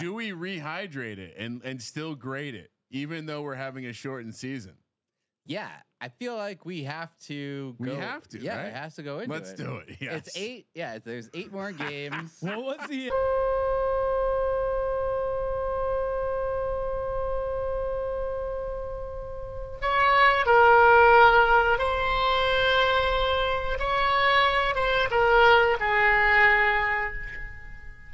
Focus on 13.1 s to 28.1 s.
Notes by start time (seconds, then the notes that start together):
13.10 C5
19.81 C#5
20.46 A#4
21.78 C5
23.79 C#5
24.75 C5
25.10 A#4
25.80 G#4